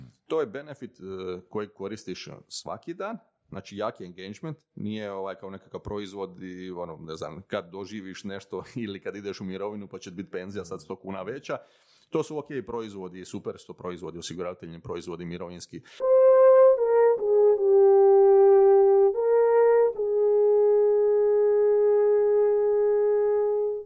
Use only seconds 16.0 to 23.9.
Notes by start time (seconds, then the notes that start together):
16.00 C5
16.78 A#4
17.18 G#4
17.56 G4
19.14 A#4
19.95 G#4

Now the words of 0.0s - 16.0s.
To je benefit e, koji koristiš svaki dan, znači jaki engagement, nije ovaj kao nekakav proizvod i ono, ne znam, kad doživiš nešto ili kad ideš u mirovinu pa će biti penzija sad 100 kuna veća, to su ok proizvodi, super su to proizvodi, osiguravateljni proizvodi, mirovinski